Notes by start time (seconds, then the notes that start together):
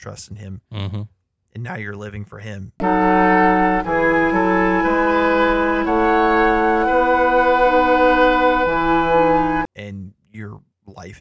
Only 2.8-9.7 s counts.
2.80 F#3 D#4 A4 F#5
3.83 E3 E4 G#4 G#5
4.31 F#3 A4
4.83 G#3 B4
5.84 A3 C#5 F#5
6.86 B3 B4
7.65 D#4
8.65 E3 E4 G#5
9.13 D#4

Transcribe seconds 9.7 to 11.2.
and your life